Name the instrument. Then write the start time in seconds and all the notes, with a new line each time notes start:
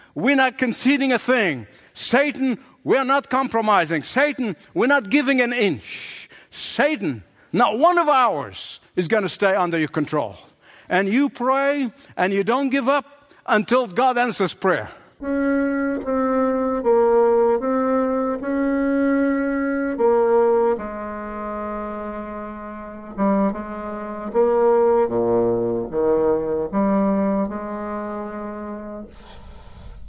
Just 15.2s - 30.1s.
bassoon
15.20 C#4
16.04 C4
16.83 A#3
17.59 C4
18.41 C#4
19.97 A#3
20.77 G#3
23.16 G3
23.52 G#3
24.33 A#3
25.08 A#2
25.90 D#3
26.71 G3
27.48 G#3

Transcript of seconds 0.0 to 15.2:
we're not conceding a thing. Satan, we're not compromising. Satan, we're not giving an inch. Satan, not one of ours is going to stay under your control. And you pray and you don't give up until God answers prayer.